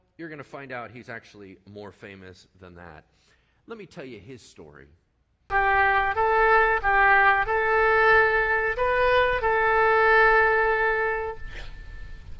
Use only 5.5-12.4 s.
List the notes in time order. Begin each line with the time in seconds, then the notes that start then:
5.50 G4
6.15 A4
6.82 G4
7.46 A4
8.77 B4
9.41 A4